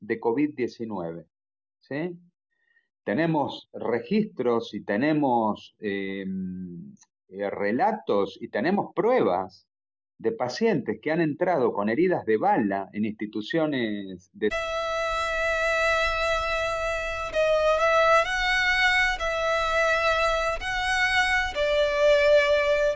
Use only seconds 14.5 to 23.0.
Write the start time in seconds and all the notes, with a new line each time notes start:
14.51 E5
17.33 D#5
17.79 E5
18.24 F#5
19.19 E5
20.60 F#5
21.54 D5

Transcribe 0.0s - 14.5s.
de COVID-19. ¿sí? Tenemos registros y tenemos em, eh, relatos y tenemos pruebas de pacientes que han entrado con heridas de bala en instituciones de